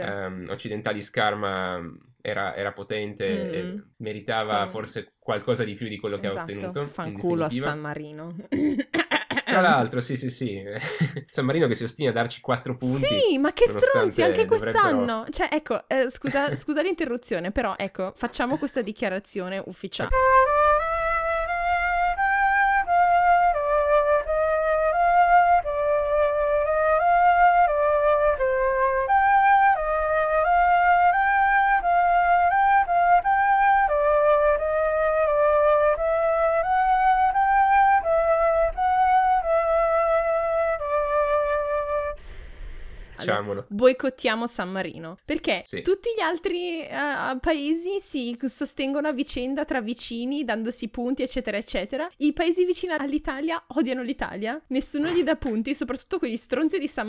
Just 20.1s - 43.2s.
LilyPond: \new Staff \with { instrumentName = "flute" } { \time 4/4 \tempo 4 = 87 c''8 d''8 e''4 f''4 g''4 | f''4 d''4 dis''4 f''4 | d''4. dis''8 f''4 d''4 | c''4 g''4 dis''4 f''4 |
g''4 f''4 g''8 f''8 g''4 | d''4 dis''4 d''4 e''4 | fis''4 g''4 e''4 fis''4 | e''2 d''2 | }